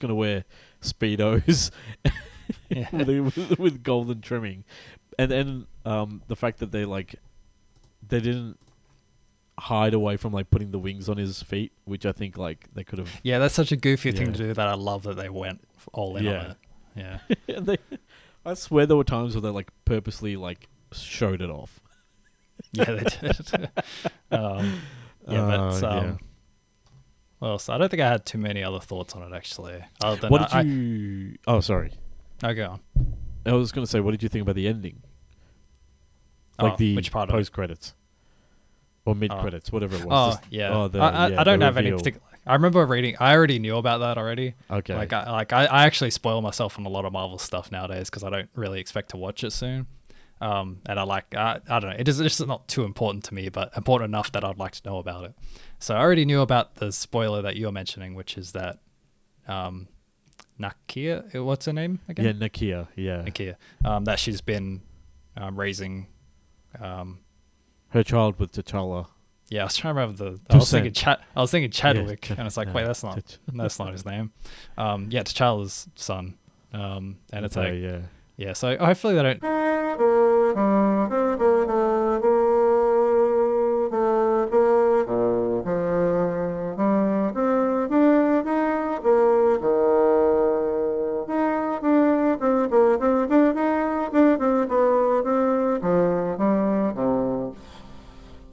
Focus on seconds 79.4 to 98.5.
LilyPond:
\new Staff \with { instrumentName = "bassoon" } { \time 4/4 \tempo 4 = 106 dis'4 ais4 g4 c'8 ais8 | a4 ais2. | a4 ais4 ais,4 f4~ | f4 g4 c'4 d'4 |
dis'4 ais4 dis2~ | dis4 dis'4 d'4 c'8 ais8 | c'8 d'8 dis'4 d'8 c'8 b4 | c'4 f4 g4 c4 | }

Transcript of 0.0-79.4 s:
gonna wear speedos Yeah. with, with, with golden trimming. And then um the fact that they like they didn't hide away from like putting the wings on his feet which i think like they could have Yeah, that's such a goofy thing to do that I love that they went all in Yeah. on it. Yeah. and they i swear there were times where they like purposely like showed it off Yeah, they did. um, yeah, but Uh, um, yeah. well, so I don't think I had too many other thoughts on it actually. Other than what did I, you oh sorry I, I go on. i was gonna say what did you think about the ending like Oh, the which part of it? post credits or mid credits whatever it Oh was Just- yeah, oh, the- I, I, yeah, I don't the have any reveal. particular. I remember reading. I already knew about that already. okay Like I like I, I actually spoil myself on a lot of Marvel stuff nowadays because I don't really expect to watch it soon. Um, and I like I, I don't know. It is just not too important to me, but important enough that I'd like to know about it. So I already knew about the spoiler that you're mentioning, which is that um, Nakia, uh, what's her name again? yeah nakia yeah Nakia. Um, that she's been um, raising. Um, her child with t'challa yeah, I was trying to remember the. I was thinking Chad. I was thinking Chadwick, Ch- and it's like, no, wait, that's not that's not his name. Um, yeah, T'Challa's son. Um, and it's Okay, like, yeah yeah. So hopefully they don't